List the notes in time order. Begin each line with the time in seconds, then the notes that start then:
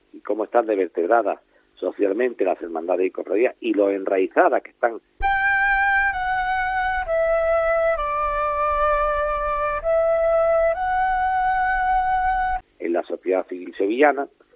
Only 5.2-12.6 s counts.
5.21 G5
6.12 F#5
7.05 E5
7.97 D5
9.82 E5
10.73 F#5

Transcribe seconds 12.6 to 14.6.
en la sociedad civil sevillana.